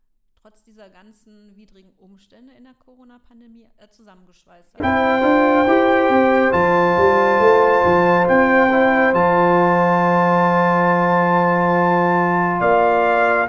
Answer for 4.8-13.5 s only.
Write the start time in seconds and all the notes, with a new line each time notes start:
4.80 C4 E4 C5 G5
5.21 D4 F4
5.66 E4 G4
6.09 C4
6.51 F3 F4 A5
6.97 G3
7.39 A3
7.84 F3
8.28 C4 G5
8.71 E4
9.12 F3 F4 A5
12.59 A#3 D5 F5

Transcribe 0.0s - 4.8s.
trotz dieser ganzen widrigen Umstände in der Corona-Pandemie äh, zusammengeschweißt hat.